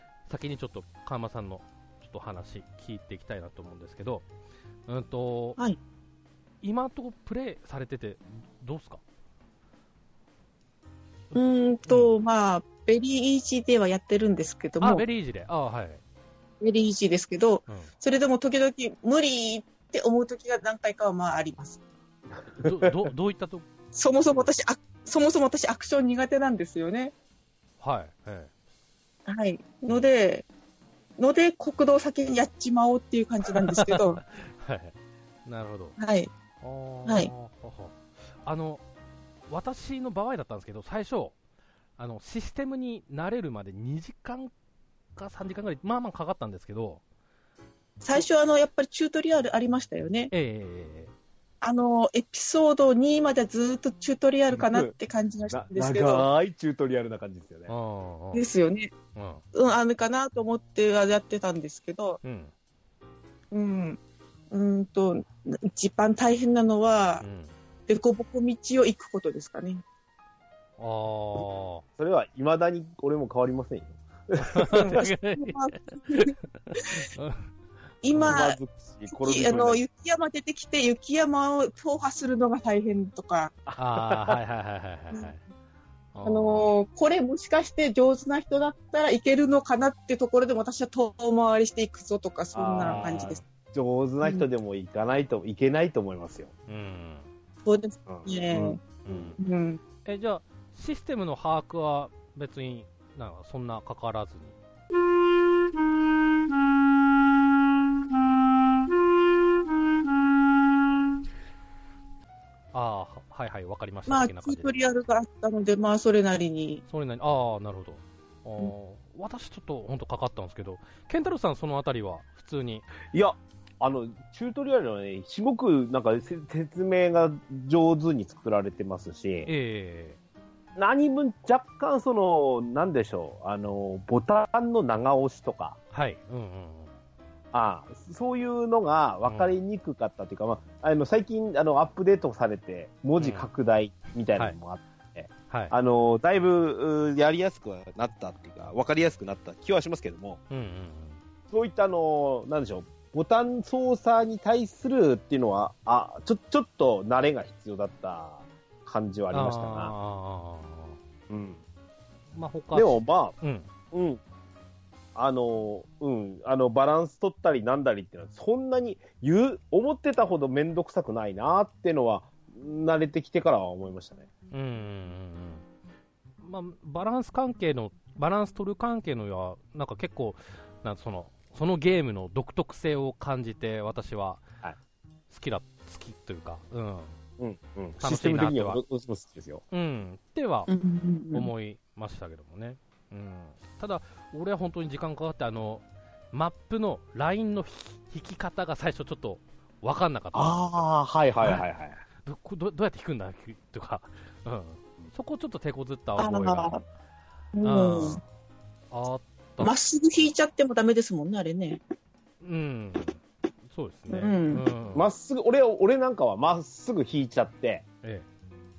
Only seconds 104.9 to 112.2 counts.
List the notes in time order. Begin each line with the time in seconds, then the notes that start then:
104.90 F4
105.73 D#4
106.47 C#4
108.09 C4
108.87 F4
109.64 D#4
110.02 C#4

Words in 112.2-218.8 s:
ああ、ははいはい、わかりました。まあ、チュートリアルがあったので、まあ、それなりに。それなりに、ああ、なるほど。あー私ちょっと本当かかったんですけど、ケンタロウさんそのあたりは普通に。いや、あの、チュートリアルはね、すごくなんかせ説明が上手に作られてますし、え何分若干その、なんでしょう、あの、ボタンの長押しとか、えはい。うんうんうん。ああそういうのが分かりにくかったというか、まあ、あの、最近、あの、アップデートされて、文字拡大みたいなのもあって、はい。あの、だいぶ、うやりやすくはなったっていうか、分かりやすくなった気はしますけども、うんうんそういったあの、なんでしょう、ボタン操作に対するっていうのは、あ、ちょ、ちょっと慣れが必要だった感じはうん。ありましたな。あうん。ーまあ他。でも、まあ、うん。うん。あの、うん、あの、バランス取ったりなんだりっていうのは、そんなに言う、思ってたほどめんどくさくないなっていうのは、慣れてきてからは思いましたね。うんうんうんうん。まあ、バランス関係の、バランス取る関係のは、なんか結構、なんその、そのゲームの独特性を感じて、私ははい、好きだ、好きというか、うん。うん、うん。楽しいなシステム的にはどうしても好きですよ。うん。っては思いましたけどもね。うん。ただ、俺は本当に時間かかって、あの、マップのラインの引き方が最初ちょっとわかんなかった。ああ、はいはいはいはい。どこどどうやって引くんだとか、うん。そこちょっと手こずった覚えがあ。うんうんあった。まっすぐ引いちゃってもダメですもんね、あれね。うん。そうですね。うんまっすぐ、俺、俺なんかはまっすぐ引いちゃって、え